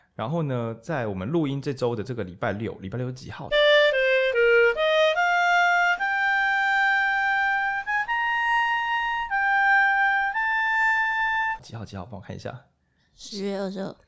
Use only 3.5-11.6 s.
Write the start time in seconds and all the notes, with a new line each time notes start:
3.51 D5
3.92 C5
4.33 A#4
4.75 D#5
5.15 F5
5.98 G5
7.85 G#5
8.06 A#5
9.29 G5
10.33 A5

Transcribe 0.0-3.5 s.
然后呢，在我们录音这周的这个礼拜六，礼拜六几号？